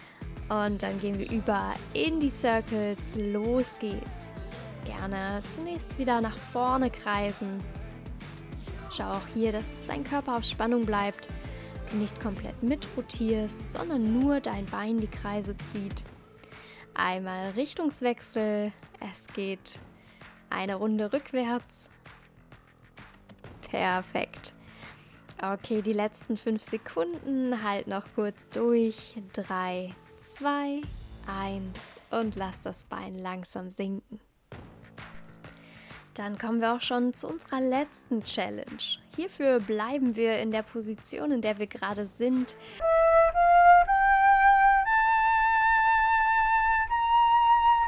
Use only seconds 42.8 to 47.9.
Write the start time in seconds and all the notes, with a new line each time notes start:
42.80 E5
43.33 F5
43.86 G5
44.84 A5
46.88 A#5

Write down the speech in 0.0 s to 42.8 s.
Und dann gehen wir über in die Circles. Los geht's. Gerne zunächst wieder nach vorne kreisen. Schau auch hier, dass dein Körper auf Spannung bleibt nicht komplett mitrotierst, sondern nur dein Bein die Kreise zieht. Einmal Richtungswechsel, es geht eine Runde rückwärts. Perfekt. Okay, die letzten fünf Sekunden. Halt noch kurz durch. Drei, zwei, eins und lass das Bein langsam sinken. Dann kommen wir auch schon zu unserer letzten Challenge. Hierfür bleiben wir in der Position, in der wir gerade sind,